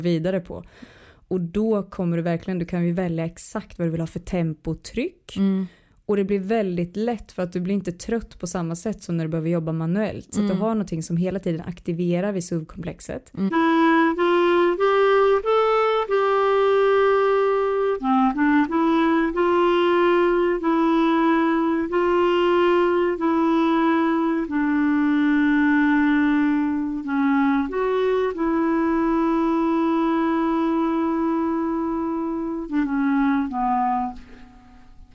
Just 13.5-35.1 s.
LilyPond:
\new Staff \with { instrumentName = "clarinet" } { \time 4/4 \tempo 4 = 93 e'4 f'4 g'4 a'4 | g'2. c'8 d'8 | e'4 f'2 e'4~ | e'4 f'2 e'4~ |
e'4 d'2.~ | d'4 cis'4 fis'4 e'4~ | e'1~ | e'4.~ e'16 d'16 cis'4 b4 | }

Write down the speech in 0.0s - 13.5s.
vidare på. Och då kommer du verkligen, du kan ju välja exakt vad du vill ha för tempo och tryck. Och det blir väldigt lätt för att du blir inte trött på samma sätt som när du behöver jobba manuellt. Så att du har någonting som hela tiden aktiverar vid SUV-komplexet.